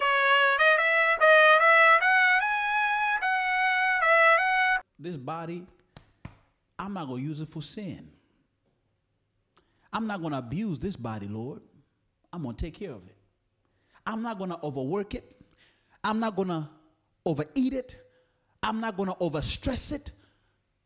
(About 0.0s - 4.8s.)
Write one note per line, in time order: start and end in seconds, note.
0.00 0.58 C#5
0.58 0.77 D#5
0.77 1.17 E5
1.19 1.59 D#5
1.59 1.99 E5
2.01 2.40 F#5
2.40 3.20 G#5
3.21 4.01 F#5
4.01 4.38 E5
4.38 4.78 F#5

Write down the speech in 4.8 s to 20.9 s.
this body, I'm not going to use it for sin. I'm not going to abuse this body, Lord. I'm going to take care of it. I'm not going to overwork it. I'm not going to overeat it. I'm not going to overstress it.